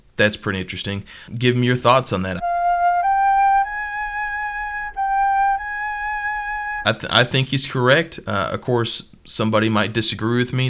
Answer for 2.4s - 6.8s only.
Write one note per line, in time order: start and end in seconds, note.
2.40 3.02 F5
3.02 3.63 G5
3.63 4.91 G#5
4.96 5.57 G5
5.57 6.85 G#5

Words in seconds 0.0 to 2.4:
that's pretty interesting. Give me your thoughts on that.